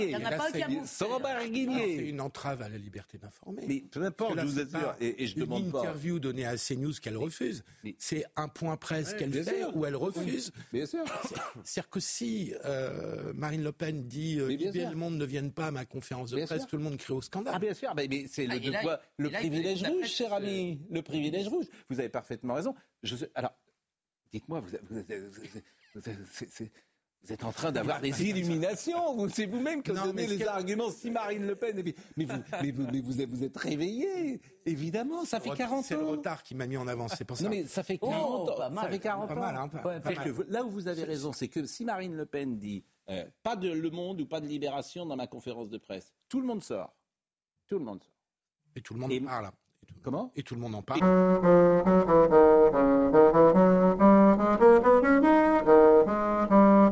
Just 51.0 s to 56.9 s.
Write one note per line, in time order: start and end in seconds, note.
51.00 51.39 F#3
51.41 51.84 F3
51.84 52.05 F#3
52.06 52.27 E3
52.29 52.71 D#3
52.72 53.11 C#3
53.11 53.32 D#3
53.32 53.53 E3
53.53 53.95 F#3
53.98 54.37 G3
54.37 54.58 G#3
54.59 54.80 A#3
54.82 55.01 B3
55.01 55.21 C#4
55.21 55.63 D#4
55.65 56.05 D#3
56.05 56.47 G#3
56.49 56.91 G3